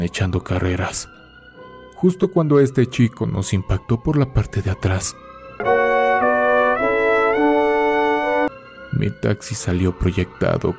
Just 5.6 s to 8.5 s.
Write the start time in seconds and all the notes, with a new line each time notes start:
5.60 A#3 F#4 C#5 F#5
6.19 B3 B4 D5
6.75 C#4 E4 A4 E5
7.33 D4 F#5
8.22 B4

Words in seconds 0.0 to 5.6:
echando carreras. Justo cuando este chico nos impactó por la parte de atrás,